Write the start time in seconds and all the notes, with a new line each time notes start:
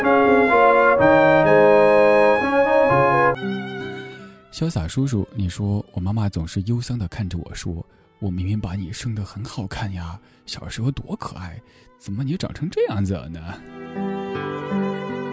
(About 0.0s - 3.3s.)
0.00 C#4 G#4 F5
0.26 C4
0.49 A#3 F4 C#5
0.97 D#3 D#4 G5
1.43 G#3 C5 G#5
2.40 C#4 C#5
2.65 D#4
2.88 C#3 F4
3.11 B4